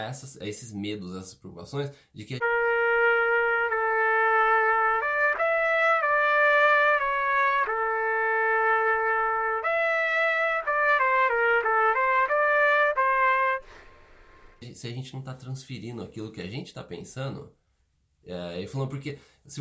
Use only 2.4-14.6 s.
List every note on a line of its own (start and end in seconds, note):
2.40 3.70 A#4
3.70 5.01 A4
5.01 5.34 D5
5.38 6.01 E5
6.01 6.99 D5
6.99 7.65 C#5
7.67 9.63 A4
9.63 10.61 E5
10.66 10.99 D5
10.99 11.29 C5
11.29 11.62 A#4
11.63 11.94 A4
11.94 12.27 C5
12.28 12.94 D5
12.96 13.62 C5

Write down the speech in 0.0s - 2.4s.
essas, a esses medos, essas preocupações, de que a